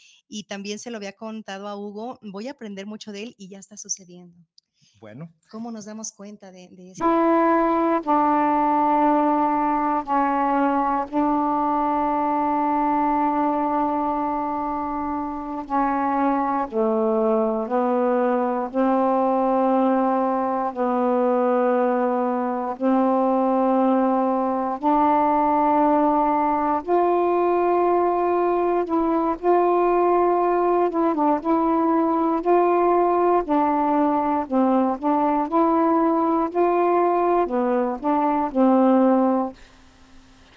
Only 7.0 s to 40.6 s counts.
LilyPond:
\new Staff \with { instrumentName = "saxophone" } { \time 4/4 \tempo 4 = 59 e'4 d'2 cis'4 | d'1~ | d'8 cis'4 a4 b4 c'8~ | c'4. b2 c'8~ |
c'4. d'2 f'8~ | f'4. e'8 f'4. e'16 d'16 | e'4 f'4 d'4 c'8 d'8 | e'4 f'4 b8 d'8 c'4 | }